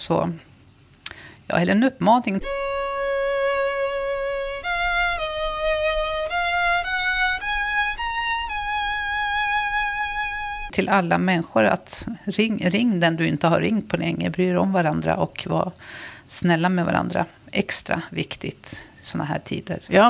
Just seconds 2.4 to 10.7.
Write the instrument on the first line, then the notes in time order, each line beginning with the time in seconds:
violin
2.43 C#5
4.63 F5
5.18 D#5
6.29 F5
6.84 F#5
7.41 G#5
7.97 A#5
8.48 G#5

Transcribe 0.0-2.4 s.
så ja, eller en uppmaning